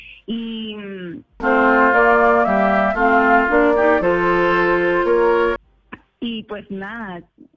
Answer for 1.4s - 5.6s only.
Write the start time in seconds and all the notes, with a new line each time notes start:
1.40 A3 C4 F4 C5
1.91 A#3 D5
2.44 G3 G4 E5
2.94 A3 C4 F4 F5
3.48 A#3 D4 D5
3.75 D#4 G4
4.00 F3 F4 A4 C5
5.03 A#3 A#4 C#5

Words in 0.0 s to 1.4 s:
y,